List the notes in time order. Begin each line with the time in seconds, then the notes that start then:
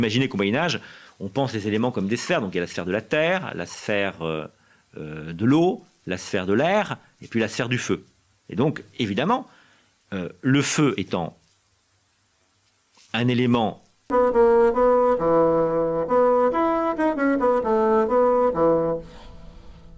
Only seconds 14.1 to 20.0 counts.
14.10 B3
14.32 A#3
14.73 B3
15.18 E3
16.07 B3
16.51 E4
16.97 D#4
17.16 C#4
17.39 B3
17.63 A3
18.07 B3
18.53 E3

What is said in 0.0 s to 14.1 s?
imaginer qu'au Moyen Âge, on pense les éléments comme des sphères. Donc il y a la sphère de la Terre, la sphère euh, euh, de l'eau, la sphère de l'air, et puis la sphère du feu. Et donc, évidemment, euh, le feu étant un élément